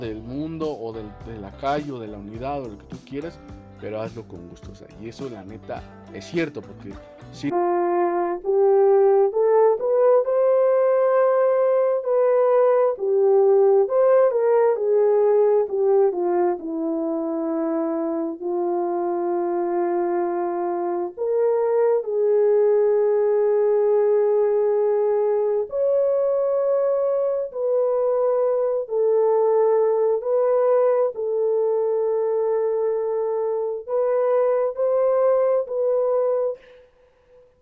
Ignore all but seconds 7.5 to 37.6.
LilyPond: \new Staff \with { instrumentName = "horn" } { \time 4/4 \tempo 4 = 66 f'4 g'4 a'8 b'8 c''4~ | c''4 b'4 g'4 c''8 ais'8 | gis'4 g'8 f'8 e'2 | f'2. ais'4 |
gis'1 | cis''2 b'4. a'8~ | a'4 b'4 a'2~ | a'4 b'4 c''4 b'4 | }